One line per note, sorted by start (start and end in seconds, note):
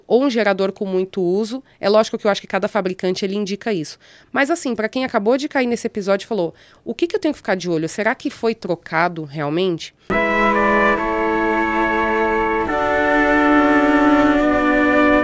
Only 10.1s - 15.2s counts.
10.10 10.97 G#3
10.10 12.69 E4
10.10 10.97 B4
10.10 10.53 E5
10.54 10.96 D5
10.97 12.66 A3
10.97 12.66 A4
10.97 12.66 C#5
12.66 13.51 D4
12.66 15.23 D4
12.66 15.23 F#4
12.66 14.38 A4
13.54 14.39 C#4
14.39 15.23 B3
14.39 15.23 D5